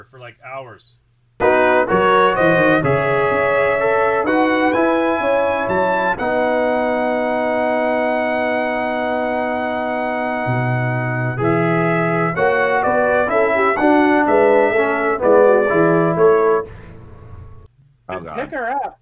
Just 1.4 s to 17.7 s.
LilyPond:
<<
  \new Staff \with { instrumentName = "trumpet" } { \time 4/4 \tempo 4 = 126 b'4 cis''4 dis''4 e''4~ | e''2 fis''4 gis''4~ | gis''4 a''4 fis''2~ | fis''1~ |
fis''1~ | fis''4 e''2 fis''4 | d''4 e''4 fis''4 e''4~ | e''4 d''2 cis''4 | }
  \new Staff \with { instrumentName = "horn" } { \time 4/4 fis'4 ais'4 c''4 cis''4~ | cis''2 b'2 | cis''2 b'2~ | b'1~ |
b'1~ | b'2. cis''4 | b'4 a'8 g'8 fis'4 b'4 | a'4 e'8 fis'8 gis'4 a'4 | }
  \new Staff \with { instrumentName = "trombone" } { \time 4/4 dis'4 fis'2 gis'4~ | gis'4 a'4 fis'4 e'4~ | e'2 dis'2~ | dis'1~ |
dis'1~ | dis'4 gis'2 fis'4~ | fis'4 e'4 d'2 | cis'4 b4 e'2 | }
  \new Staff \with { instrumentName = "tuba" } { \time 4/4 b4 fis4 e8 dis8 cis4 | cis'2 dis'4 e'4 | cis'4 fis4 b2~ | b1~ |
b2. b,4~ | b,4 e2 ais4 | b4 cis'4 d'4 gis4 | a4 gis4 e4 a4 | }
>>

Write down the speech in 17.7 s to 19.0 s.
Oh god. pick her up